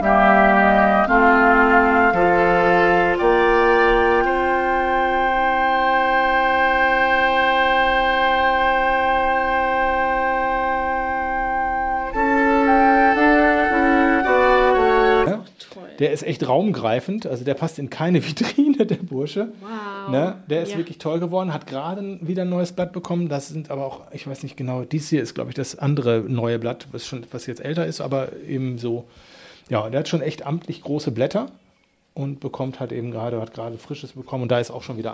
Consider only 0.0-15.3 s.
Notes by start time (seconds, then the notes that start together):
0.00 G3 A#3 G4 E5
0.58 D#5
1.06 A3 C4 F4 F5
2.12 F3 F4 A4
3.17 A#3 D5 G5
4.23 C4 C5
5.29 E4
12.12 C#4 A4 A5
12.66 G5
13.14 D4 F#5
13.69 C#4 E4
14.23 B3 F#4 D5
14.73 A3 C#5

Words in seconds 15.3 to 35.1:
ist auch toll. Der ist echt raumgreifend. Also der passt in keine Vitrine, der Bursche. Wow. Ne? Der ist Ja. wirklich toll geworden, hat gerade wieder ein neues Blatt bekommen. Das sind aber auch, ich weiß nicht genau, dies hier ist, glaube ich, das andere neue Blatt, was schon, was jetzt älter ist, aber eben so, ja, der hat schon echt amtlich große Blätter und bekommt halt eben gerade, hat gerade frisches bekommen und da ist auch schon wieder